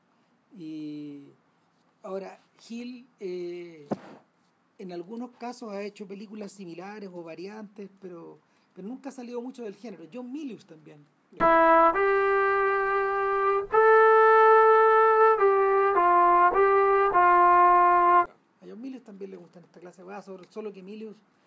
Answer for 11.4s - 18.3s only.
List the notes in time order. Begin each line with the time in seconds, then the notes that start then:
11.40 E4
11.94 G4
13.72 A4
15.38 G4
15.95 F4
16.54 G4
17.13 F4